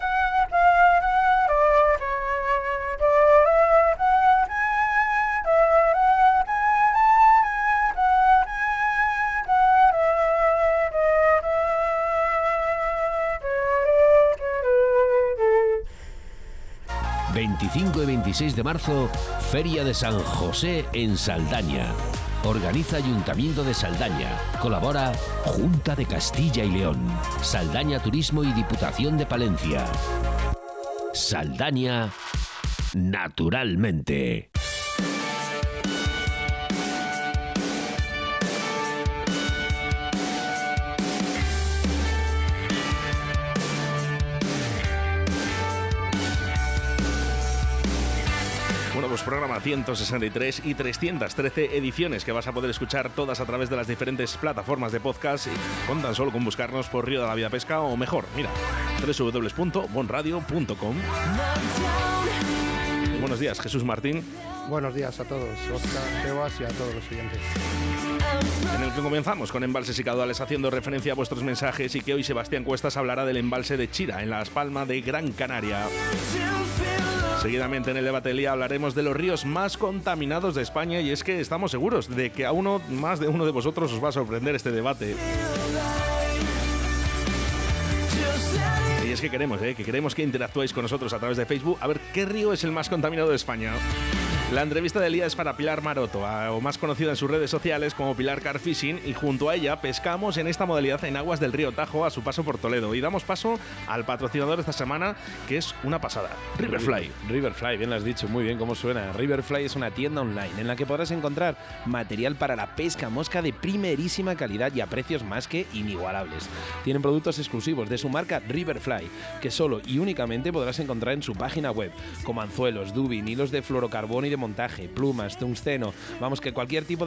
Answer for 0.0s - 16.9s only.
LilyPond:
\new Staff \with { instrumentName = "flute" } { \time 4/4 \tempo 4 = 121 fis''4 f''4 fis''4 d''4 | cis''2 d''4 e''4 | fis''4 gis''2 e''4 | fis''4 gis''4 a''4 gis''4 |
fis''4 gis''2 fis''4 | e''2 dis''4 e''4~ | e''2. cis''4 | d''4 cis''8 b'4. a'4 | }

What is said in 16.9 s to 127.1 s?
25 y 26 de marzo, Feria de San José en Saldaña. Organiza Ayuntamiento de Saldaña. Colabora Junta de Castilla y León, Saldaña Turismo y Diputación de Palencia. Saldaña, naturalmente. Programa 163 y 313 ediciones que vas a poder escuchar todas a través de las diferentes plataformas de podcast y con tan solo con buscarnos por Río de la Vida Pesca o mejor, mira, www.bonradio.com. Buenos días, Jesús Martín. Buenos días a todos, Oscar, Sebas y a todos los siguientes. En el que comenzamos con embalses y caudales haciendo referencia a vuestros mensajes y que hoy Sebastián Cuestas hablará del embalse de Chira en Las Palmas de Gran Canaria. Seguidamente en el debate del día hablaremos de los ríos más contaminados de España y es que estamos seguros de que a uno más de uno de vosotros os va a sorprender este debate. Y es que queremos, ¿eh? que queremos que interactuéis con nosotros a través de Facebook a ver qué río es el más contaminado de España. La entrevista del día es para Pilar Maroto, o más conocida en sus redes sociales como Pilar Car Fishing, y junto a ella pescamos en esta modalidad en aguas del río Tajo a su paso por Toledo. Y damos paso al patrocinador esta semana, que es una pasada, Riverfly. Riverfly, bien lo has dicho, muy bien cómo suena. Riverfly es una tienda online en la que podrás encontrar material para la pesca mosca de primerísima calidad y a precios más que inigualables. Tienen productos exclusivos de su marca Riverfly, que solo y únicamente podrás encontrar en su página web, como anzuelos, dubin, hilos de fluorocarbono y de montaje, plumas, tungsteno, vamos que cualquier tipo